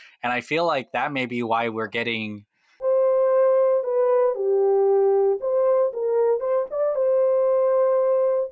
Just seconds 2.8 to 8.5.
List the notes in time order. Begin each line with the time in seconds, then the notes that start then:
2.80 C5
3.83 B4
4.35 G4
5.40 C5
5.92 A#4
6.40 C5
6.70 D5
6.95 C5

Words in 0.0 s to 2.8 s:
And I feel like that may be why we're getting